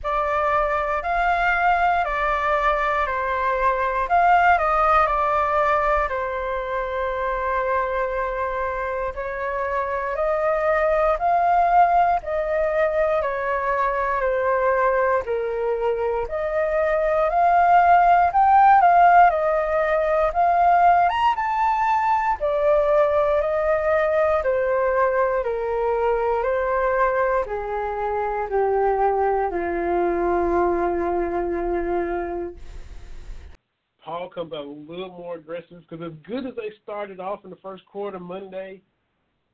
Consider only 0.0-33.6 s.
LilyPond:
\new Staff \with { instrumentName = "flute" } { \time 4/4 \tempo 4 = 59 d''4 f''4 d''4 c''4 | f''8 dis''8 d''4 c''2~ | c''4 cis''4 dis''4 f''4 | dis''4 cis''4 c''4 ais'4 |
dis''4 f''4 g''8 f''8 dis''4 | f''8. ais''16 a''4 d''4 dis''4 | c''4 ais'4 c''4 gis'4 | g'4 f'2. | }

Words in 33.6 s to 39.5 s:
Paul comes out a little more aggressive because as good as they started off in the first quarter Monday,